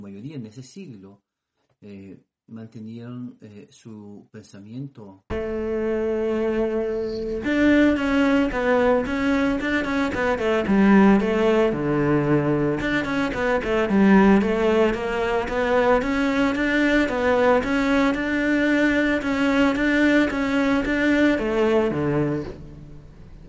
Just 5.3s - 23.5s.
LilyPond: \new Staff \with { instrumentName = "cello" } { \time 4/4 \tempo 4 = 112 a1 | d'4 cis'4 b4 cis'4 | d'8 cis'8 b8 a8 g4 a4 | d2 d'8 cis'8 b8 a8 |
g4 a4 ais4 b4 | cis'4 d'4 b4 cis'4 | d'2 cis'4 d'4 | cis'4 d'4 a4 d4 | }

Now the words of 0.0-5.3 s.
mayoría en ese siglo, eh, mantenieron su pensamiento,